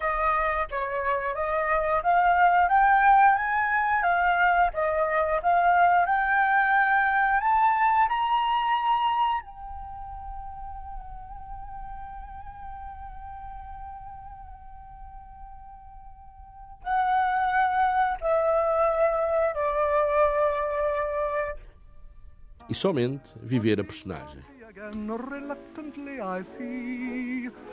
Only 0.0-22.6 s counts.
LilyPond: \new Staff \with { instrumentName = "flute" } { \time 4/4 \tempo 4 = 89 dis''4 cis''4 dis''4 f''4 | g''4 gis''4 f''4 dis''4 | f''4 g''2 a''4 | ais''2 g''2~ |
g''1~ | g''1~ | g''4 fis''2 e''4~ | e''4 d''2. | }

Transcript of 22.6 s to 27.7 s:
e somente viver a personagem. Again, reluctantly I see